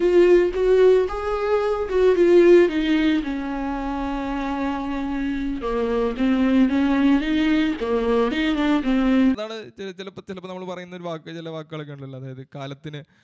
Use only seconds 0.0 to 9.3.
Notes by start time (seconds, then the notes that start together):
0.00 F4
0.54 F#4
1.08 G#4
1.89 F#4
2.15 F4
2.69 D#4
3.23 C#4
5.61 A#3
6.17 C4
6.69 C#4
7.21 D#4
7.80 A#3
8.31 D#4
8.55 D4
8.83 C4